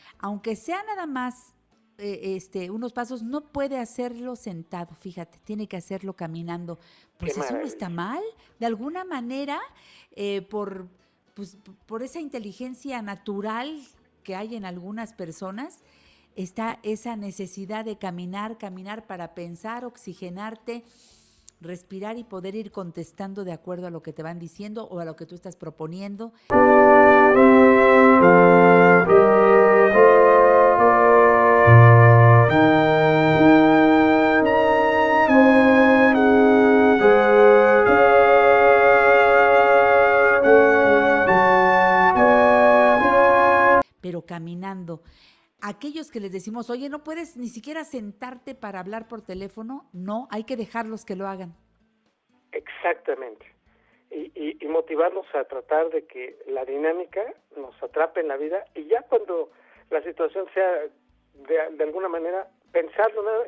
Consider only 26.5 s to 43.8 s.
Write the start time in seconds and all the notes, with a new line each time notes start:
26.50 B3 D4 G4 D5
27.32 C4 E5
28.19 F3 A4 F5
29.04 G3 G4 A#4 D#5
29.92 A3 F4 C5
30.78 A#3 A#4 D5
31.65 A#2
32.48 D#3 D#4 G5
33.36 D#4
34.41 C#4 A#5
35.27 C4 C5 G#5
36.14 G#4 F#5
36.99 G#3 G#4 C5
37.85 C#4 C#5 F5
40.41 A3 C#4 F#5
40.85 G#3
41.26 F#3 F#4 A5
42.14 B3 D5 G#5
42.99 C#4 F4 C#5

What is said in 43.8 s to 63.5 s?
pero caminando. Aquellos que les decimos, oye, no puedes ni siquiera sentarte para hablar por teléfono, no, hay que dejarlos que lo hagan. Exactamente. Y, y, y motivarnos a tratar de que la dinámica nos atrape en la vida y ya cuando la situación sea de, de alguna manera pensarlo ¿no?